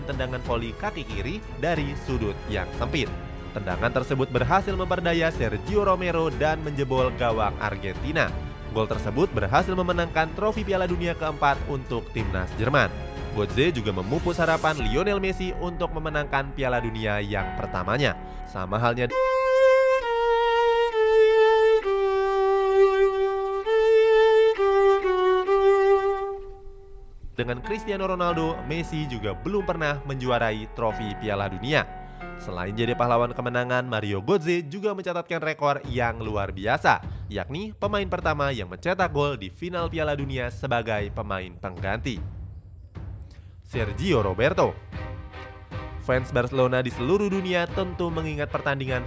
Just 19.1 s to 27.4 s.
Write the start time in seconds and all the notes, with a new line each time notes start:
19.10 C5
20.01 A#4
20.91 A4
21.83 G4
23.65 A4
24.57 G4
25.03 F#4
25.46 G4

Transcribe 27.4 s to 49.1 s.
dengan Cristiano Ronaldo, Messi juga belum pernah menjuarai trofi Piala Dunia. Selain jadi pahlawan kemenangan, Mario Götze juga mencatatkan rekor yang luar biasa, yakni pemain pertama yang mencetak gol di final Piala Dunia sebagai pemain pengganti. Sergio Roberto Fans Barcelona di seluruh dunia tentu mengingat pertandingan